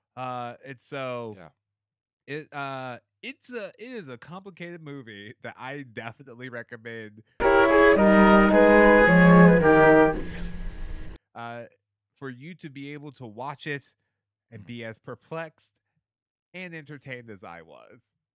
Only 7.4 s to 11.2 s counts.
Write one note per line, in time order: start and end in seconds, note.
7.40 7.95 E4
7.40 7.68 G4
7.40 7.67 A#4
7.40 7.96 C#5
7.69 7.96 G#4
7.95 8.50 G3
7.95 9.05 D#4
7.95 8.52 A#4
7.95 8.50 D#5
8.51 9.06 G#3
8.51 9.61 G#4
8.51 9.07 B4
9.06 9.59 F3
9.06 9.60 G#3
9.06 9.47 C#5
9.47 9.60 B4
9.59 10.14 D#3
9.59 10.14 D#4
9.59 10.16 G4
9.59 10.15 A#4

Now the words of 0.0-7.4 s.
Uh it's so yeah. It uh it's a it is a complicated movie that I definitely recommend